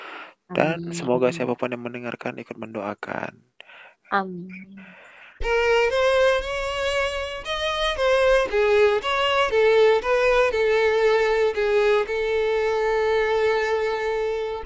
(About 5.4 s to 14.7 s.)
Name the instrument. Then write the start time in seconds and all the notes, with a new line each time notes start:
violin
5.42 A#4
5.90 C5
6.41 C#5
7.45 D#5
7.96 C5
8.50 G#4
9.02 C#5
9.50 A4
10.02 B4
10.51 A4
11.54 G#4
12.07 A4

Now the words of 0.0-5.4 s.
Dan Amin. semoga siapa pun yang mendengarkan ikut mendoakan. Amin.